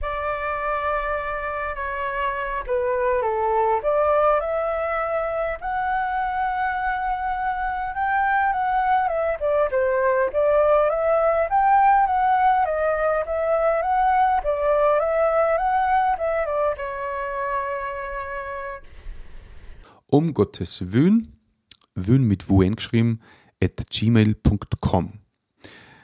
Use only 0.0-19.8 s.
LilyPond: \new Staff \with { instrumentName = "flute" } { \time 4/4 \tempo 4 = 102 d''2. cis''4~ | cis''8 b'4 a'4 d''4 e''8~ | e''4. fis''2~ fis''8~ | fis''4. g''4 fis''4 e''8 |
d''8 c''4 d''4 e''4 g''8~ | g''8 fis''4 dis''4 e''4 fis''8~ | fis''8 d''4 e''4 fis''4 e''8 | d''8 cis''2.~ cis''8 | }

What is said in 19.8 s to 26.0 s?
um Gottes Wün, Wün mit Wuen geschrieben, at gmail.com.